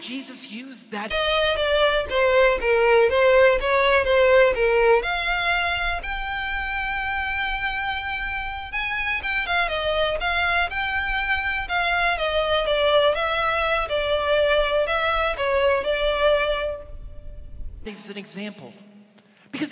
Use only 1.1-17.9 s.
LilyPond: \new Staff \with { instrumentName = "violin" } { \time 4/4 \tempo 4 = 122 dis''4 d''4 c''4 ais'4 | c''4 cis''4 c''4 ais'4 | f''2 g''2~ | g''2.~ g''8 gis''8~ |
gis''8 g''8 f''8 dis''4 f''4 g''8~ | g''4. f''4 dis''4 d''8~ | d''8 e''4. d''2 | e''4 cis''4 d''2 | }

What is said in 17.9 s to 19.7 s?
as an example? Because